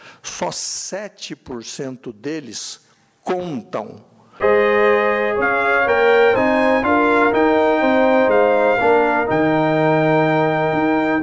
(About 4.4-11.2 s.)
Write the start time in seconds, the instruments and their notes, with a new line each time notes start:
4.40 tuba G#3, trombone G#4, horn C5, trumpet D#5
5.35 tuba C#4, horn C#5, trumpet F5
5.86 tuba A#3, trombone A#4, trumpet G5
6.32 tuba C4, trombone D#4, horn C5, trumpet G#5
6.82 tuba D4, trombone F4, horn A#4, trumpet F5
7.32 trombone D#4, tuba D#4, trumpet G5
7.80 tuba C4, horn C5
8.27 tuba G#3, trumpet F5
8.77 tuba A#3, trombone D4, horn A#4
9.26 tuba D#3, trombone D#4, trumpet G5
10.72 tuba D#4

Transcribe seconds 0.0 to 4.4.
só 7% deles contam